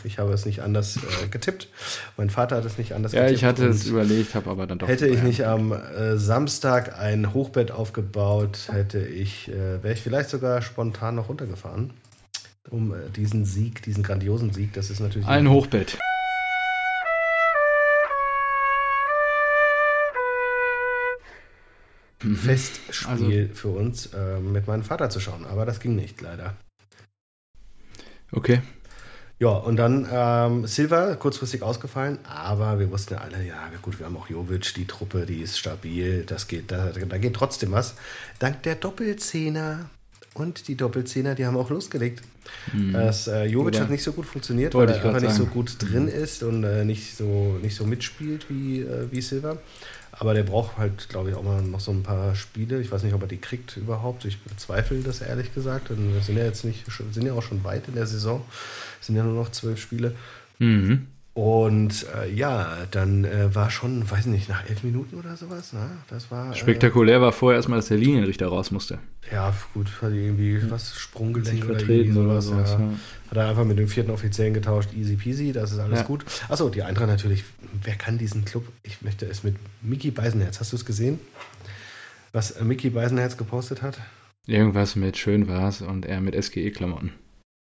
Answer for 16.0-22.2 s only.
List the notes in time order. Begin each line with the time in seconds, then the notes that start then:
16.00 F#5
17.04 E5
17.54 D5
18.08 C#5
19.08 D5
20.15 B4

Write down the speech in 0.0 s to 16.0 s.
Ich habe es nicht anders äh, getippt. Mein Vater hat es nicht anders ja, getippt. Ja, ich hatte es überlegt, habe aber dann doch. Hätte ich nicht am äh, Samstag ein Hochbett aufgebaut, hätte ich, äh, wäre ich vielleicht sogar spontan noch runtergefahren. Um äh, diesen Sieg, diesen grandiosen Sieg, das ist natürlich ein, ein Hochbett.